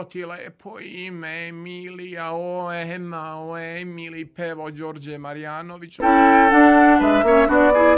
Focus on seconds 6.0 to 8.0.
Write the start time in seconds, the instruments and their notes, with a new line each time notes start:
6.00 bassoon C#4, clarinet E4, oboe A4, flute G5
6.50 clarinet D4, bassoon D4, flute F#5
6.98 bassoon G#3, oboe B4, flute E5
7.22 bassoon A#3, clarinet C#4, oboe C#5
7.46 bassoon B3, clarinet D4, oboe F#4
7.52 flute D5
7.73 clarinet E4, oboe G#4